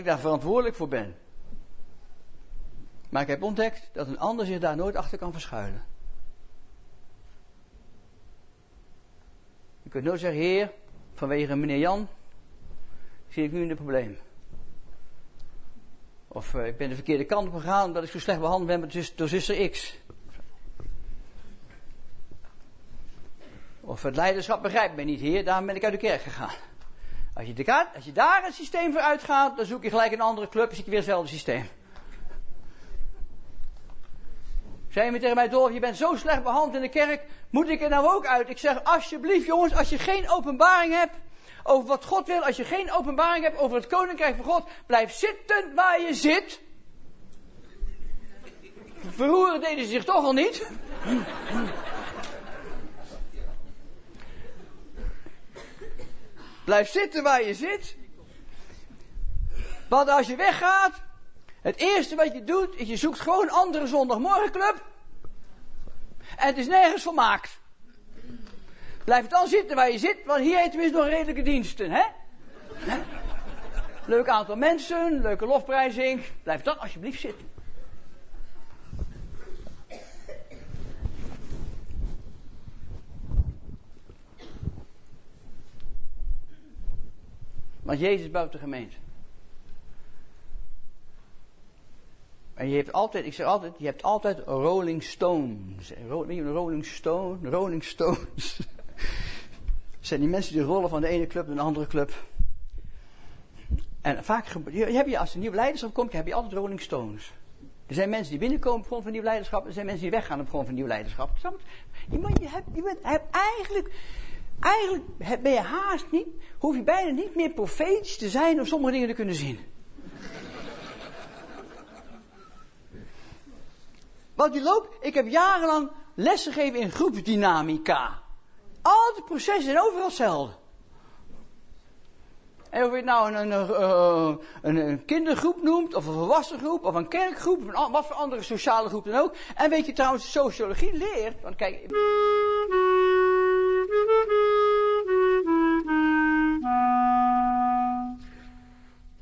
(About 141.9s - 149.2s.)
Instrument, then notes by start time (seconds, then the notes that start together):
clarinet
141.90 G#4
142.67 F#4
143.88 G#4
144.05 A4
144.26 G#4
145.04 F#4
145.42 E4
145.84 D#4
146.60 B3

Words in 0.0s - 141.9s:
daar verantwoordelijk voor ben. Maar ik heb ontdekt dat een ander zich daar nooit achter kan verschuilen. Je kunt nooit zeggen, Heer, vanwege meneer Jan zie ik nu in een probleem. Of uh, ik ben de verkeerde kant op gegaan omdat ik zo slecht behandeld ben door zuster X. Of het leiderschap begrijpt mij niet, heer, daarom ben ik uit de kerk gegaan. Als je, als je daar een systeem voor uitgaat, dan zoek je gelijk een andere club, zie je weer hetzelfde systeem. Zei me tegen mij, Dolf, je bent zo slecht behandeld in de kerk, moet ik er nou ook uit? Ik zeg, alsjeblieft jongens, als je geen openbaring hebt over wat God wil, als je geen openbaring hebt over het koninkrijk van God, blijf zitten waar je zit. Verroeren deden ze zich toch al niet. Blijf zitten waar je zit. Want als je weggaat, het eerste wat je doet, is je zoekt gewoon andere zondagmorgenclub. En het is nergens volmaakt. Blijf dan zitten waar je zit, want hier heeft tenminste nog redelijke diensten, hè? Leuk aantal mensen, leuke lofprijzing. Blijf dan alsjeblieft zitten. Want Jezus bouwt de gemeente. En je hebt altijd, ik zeg altijd, je hebt altijd Rolling Stones. Rolling Stone, Rolling Stones. zijn die mensen die rollen van de ene club naar de andere club. En vaak heb je, als er nieuw leiderschap komt, heb je altijd Rolling Stones. Er zijn mensen die binnenkomen op grond van nieuw leiderschap. Er zijn mensen die weggaan op grond van nieuw leiderschap. Je, je, hebt, je bent, eigenlijk, eigenlijk ben je haast niet, hoef je bijna niet meer profetisch te zijn om sommige dingen te kunnen zien. Want die loopt, ik heb jarenlang lessen gegeven in groepsdynamica. Al die processen zijn overal hetzelfde. En of je het nou een, een, eh, een, een, kindergroep noemt, of een volwassen groep, of een kerkgroep, of wat voor andere sociale groep dan ook. En weet je trouwens, sociologie leert, want kijk, ik